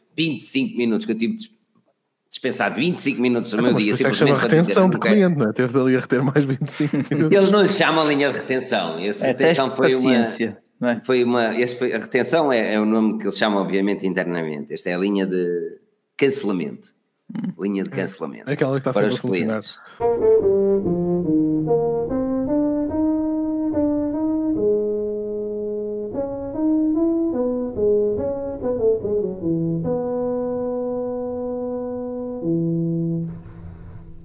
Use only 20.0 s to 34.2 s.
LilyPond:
\new Staff \with { instrumentName = "tuba" } { \time 4/4 \tempo 4 = 145 ais8 a8 g4 f4 dis4 | ais4 c'4 d'4 dis'4~ | dis'4 d'4 dis'4 gis4~ | gis2~ gis8. cis'4 dis'16~ |
dis'8. e'4 b4 gis4 cis'16~ | cis'8. b8 a8 gis8 fis8 e4 b16~ | b1~ | b2 e2 | }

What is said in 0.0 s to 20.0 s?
25 minutos que eu tive de dispensar 25 minutos do é, meu dia é simplesmente para retenção de cliente, não é? Teve ali a reter mais 25 minutos. Eles não lhe chamam linha de retenção, essa é retenção foi uma... É? Foi uma, esse foi, a retenção é, é, o nome que eles chamam, obviamente, internamente. Esta é a linha de, cancelamento. Hum. Linha de cancelamento. É aquela que está para os clientes.